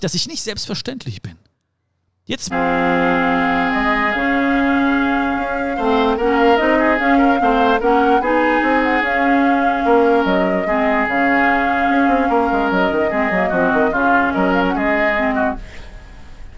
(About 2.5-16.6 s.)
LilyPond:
<<
  \new Staff \with { instrumentName = "flute" } { \time 4/4 \tempo 4 = 147 f''2. dis''4 | f''1~ | f''4 fis''8 f''8 dis''4 f''4~ | f''4 fis''4 gis''4. fis''8 |
f''2. dis''4~ | dis''4 f''2.~ | f''4 dis''2. | f''4 dis''8 f''16 fis''16 dis''2 | }
  \new Staff \with { instrumentName = "oboe" } { \time 4/4 gis'1~ | gis'1 | c''4 ais'4. gis'4 ais'8 | c''4 ais'4 gis'2~ |
gis'2 ais'2 | gis'1 | ais'2 gis'4 fis'4 | f'4 ais'4 gis'4. fis'8 | }
  \new Staff \with { instrumentName = "clarinet" } { \time 4/4 c'1 | cis'1 | c'4 cis'4 dis'4 cis'4 | c'4 cis'4 dis'2 |
cis'1 | c'4 cis'2.~ | cis'2 c'8 ais8 c'4 | cis'2. c'4 | }
  \new Staff \with { instrumentName = "bassoon" } { \time 4/4 f2. gis4 | cis2. cis'4 | a4 ais4 c'4 cis'4 | a4 ais4 b4 c'4 |
cis'2 ais4 fis4 | gis4 cis2 cis'8 c'8 | ais8 gis8 fis8 dis8 gis8 fis8 f8 dis8 | cis4 fis4 gis2 | }
>>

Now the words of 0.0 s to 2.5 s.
dass ich nicht selbstverständlich bin. Jetzt